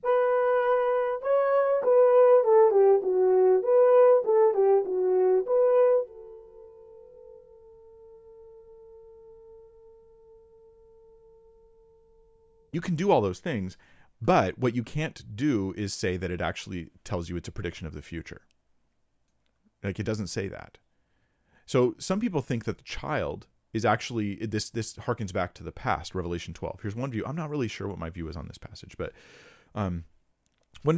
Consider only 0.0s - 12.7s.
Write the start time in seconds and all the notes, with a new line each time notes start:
0.03 B4
1.21 C#5
1.83 B4
2.44 A4
2.70 G4
3.02 F#4
3.62 B4
4.24 A4
4.53 G4
4.85 F#4
5.46 B4
6.07 A4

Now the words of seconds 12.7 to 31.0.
you can do all those things but what you can't do is say that it actually tells you it's a prediction of the future. Like it doesn't say that. So some people think that the child is actually this this harkens back to the past revelation 12 here's one view. I'm not really sure what my view is on this passage but um, one